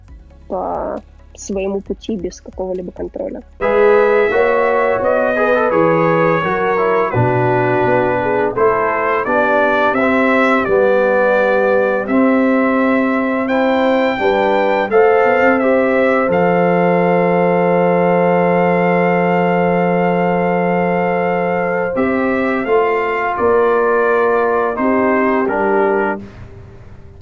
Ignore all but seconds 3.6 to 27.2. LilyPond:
<<
  \new Staff \with { instrumentName = "trumpet" } { \time 4/4 \tempo 4 = 85 e''2 dis''4 cis''4~ | cis''4 b'2 c''4 | d''4 e''4 d''2 | e''2 g''2 |
f''4 e''4 f''2~ | f''1~ | f''2 e''4 f''4 | d''2 c''4 ais'4 | }
  \new Staff \with { instrumentName = "horn" } { \time 4/4 b'4 cis''4. b'4. | ais'4 fis'4. gis'8 a'4 | g'1~ | g'2 c''4 b'4 |
c''1~ | c''1~ | c''1 | ais'2 g'2 | }
  \new Staff \with { instrumentName = "trombone" } { \time 4/4 gis'4 fis'4. gis'16 a'16 gis'4 | fis'8 e'8 d'2 e'4 | d'4 c'4 b2 | c'2 e'4 d'4 |
a'4 g'4 a'2~ | a'1~ | a'2 g'4 f'4~ | f'2 dis'4 d'4 | }
  \new Staff \with { instrumentName = "tuba" } { \time 4/4 gis4 ais4 b4 e4 | fis4 b,4 b4 a4 | b4 c'4 g2 | c'2. g4 |
a8 b16 c'4~ c'16 f2~ | f1~ | f2 c'4 a4 | ais2 c'4 g4 | }
>>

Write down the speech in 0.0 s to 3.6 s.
по своему пути без какого-либо контроля.